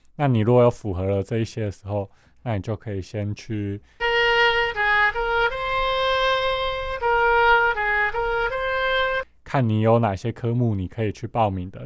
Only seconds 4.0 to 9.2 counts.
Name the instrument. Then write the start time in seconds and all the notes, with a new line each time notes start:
oboe
4.00 A#4
4.74 G#4
5.14 A#4
5.50 C5
7.01 A#4
7.75 G#4
8.12 A#4
8.50 C5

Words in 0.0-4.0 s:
那你如果有符合了这一些的时候，那你就可以先去